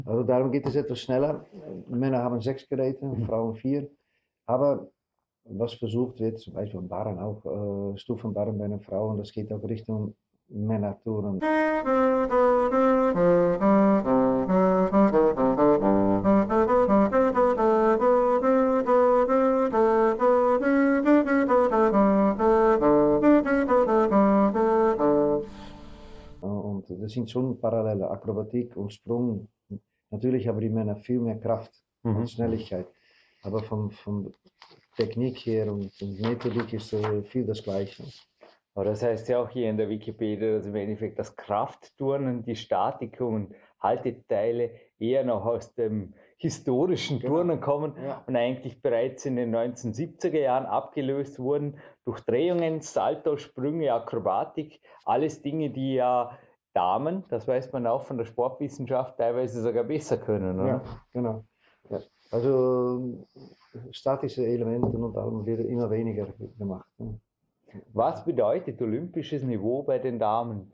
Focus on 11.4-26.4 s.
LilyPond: \new Staff \with { instrumentName = "bassoon" } { \time 4/4 \tempo 4 = 137 dis'4 c'4 b4 c'4 | f4 g4 c4 fis4 | g8 dis8 c8 d8 g,4 g8 a8 | b8 g8 c'8 b8 a4 b4 |
c'4 b4 c'4 a4 | b4 cis'4 d'8 cis'8 b8 a8 | g4 a4 d4 d'8 cis'8 | b8 a8 g4 a4 d4 | }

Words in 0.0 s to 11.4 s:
Also darum geht es etwas schneller. Männer haben sechs Geräte, mhm. Frauen vier. Aber was versucht wird, zum Beispiel im Barren auch, äh, Stufenbarren bei einer Frau, und das geht auch Richtung Männertouren.